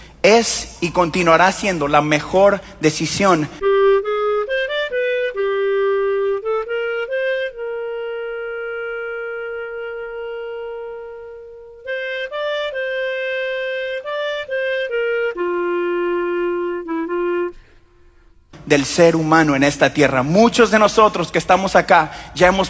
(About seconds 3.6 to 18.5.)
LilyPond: \new Staff \with { instrumentName = "clarinet" } { \time 4/4 \tempo 4 = 138 g'4 gis'4 c''8 d''8 b'4 | g'2~ g'8 a'8 ais'4 | c''4 ais'2.~ | ais'1~ |
ais'2. c''4 | d''4 c''2. | d''4 c''4 ais'4 f'4~ | f'2~ f'8 e'8 f'4 | }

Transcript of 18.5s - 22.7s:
del ser humano en esta tierra. Muchos de nosotros que estamos acá ya hemos